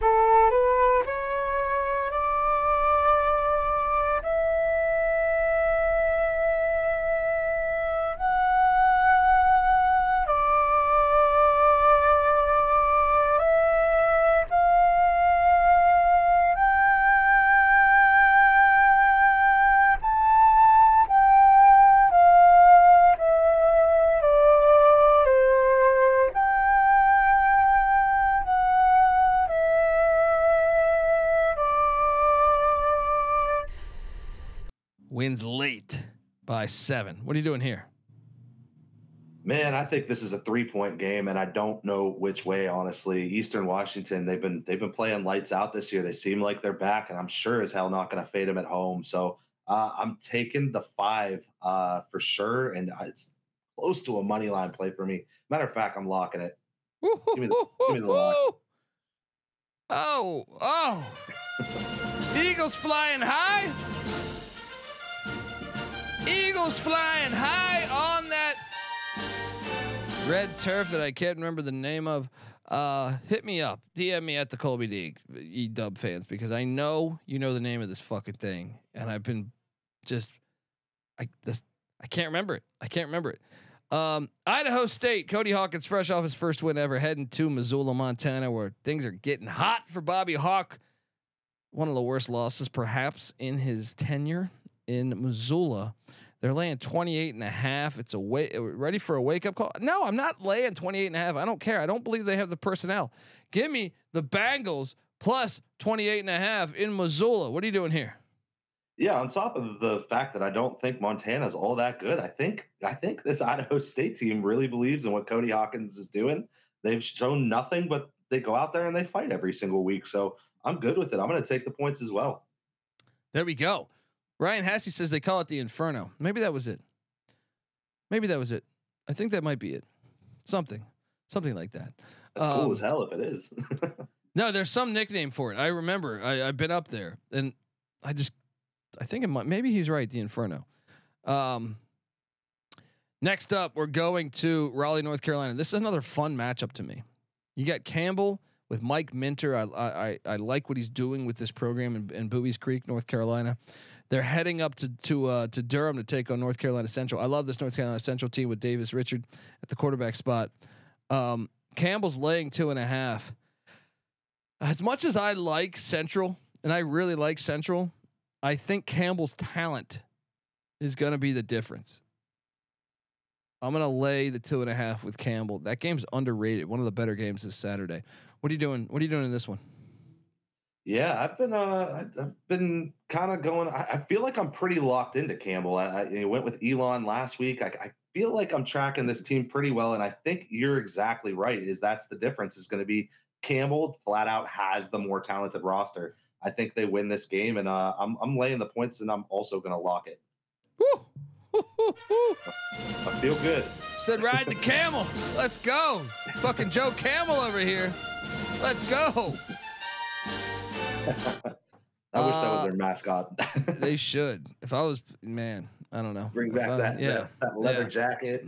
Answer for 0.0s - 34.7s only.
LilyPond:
\new Staff \with { instrumentName = "flute" } { \time 4/4 \tempo 4 = 57 a'8 b'8 cis''4 d''2 | e''2.~ e''8. fis''16~ | fis''4.~ fis''16 d''2~ d''16~ | d''8. e''4 f''2 g''16~ |
g''2. a''4 | g''4 f''4 e''4 d''4 | c''4 g''2 fis''4 | e''2 d''2 | }